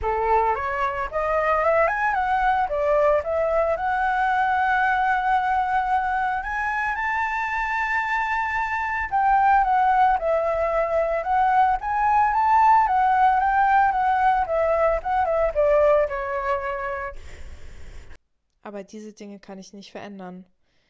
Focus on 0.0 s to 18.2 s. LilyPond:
\new Staff \with { instrumentName = "flute" } { \time 4/4 \tempo 4 = 112 a'4 cis''4 dis''4 e''8 gis''8 | fis''4 d''4 e''4 fis''4~ | fis''1 | gis''4 a''2.~ |
a''4 g''4 fis''4 e''4~ | e''4 fis''4 gis''4 a''4 | fis''4 g''4 fis''4 e''4 | fis''8 e''8 d''4 cis''2 | }